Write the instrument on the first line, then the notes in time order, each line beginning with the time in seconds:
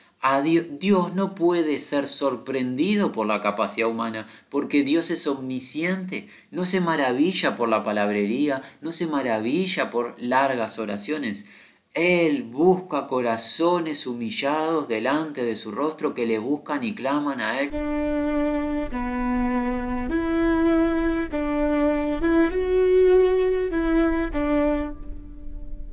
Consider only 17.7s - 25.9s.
viola
17.70 D4
18.91 B3
20.09 E4
21.31 D4
22.21 E4
22.51 F#4
23.71 E4
24.33 D4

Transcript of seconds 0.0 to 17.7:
A Dios, Dios no puede ser sorprendido por la capacidad humana, porque Dios es omnisciente, no se maravilla por la palabrería, no se maravilla por largas oraciones. Él busca corazones humillados delante de su rostro que le buscan y claman a Él